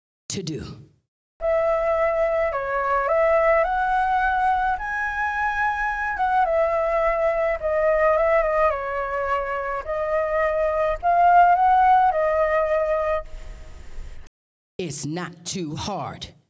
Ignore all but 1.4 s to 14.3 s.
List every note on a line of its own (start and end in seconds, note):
1.40 2.52 E5
2.52 3.08 C#5
3.08 3.63 E5
3.63 4.77 F#5
4.78 6.17 G#5
6.17 6.45 F#5
6.45 7.58 E5
7.60 8.16 D#5
8.16 8.42 E5
8.42 8.70 D#5
8.70 9.83 C#5
9.84 10.98 D#5
11.02 11.54 F5
11.54 12.11 F#5
12.11 13.24 D#5